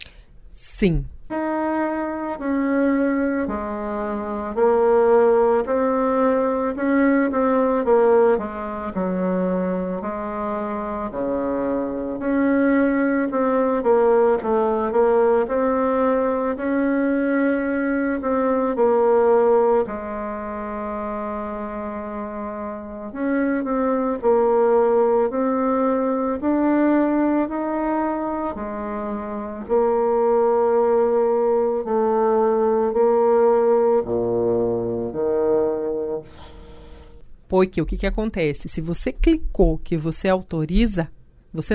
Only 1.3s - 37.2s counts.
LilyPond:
\new Staff \with { instrumentName = "bassoon" } { \time 4/4 \tempo 4 = 55 dis'4 cis'4 gis4 ais4 | c'4 cis'8 c'8 ais8 gis8 fis4 | gis4 cis4 cis'4 c'8 ais8 | a8 ais8 c'4 cis'4. c'8 |
ais4 gis2. | cis'8 c'8 ais4 c'4 d'4 | dis'4 gis4 ais2 | a4 ais4 ais,4 dis4 | }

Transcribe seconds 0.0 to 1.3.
Sim.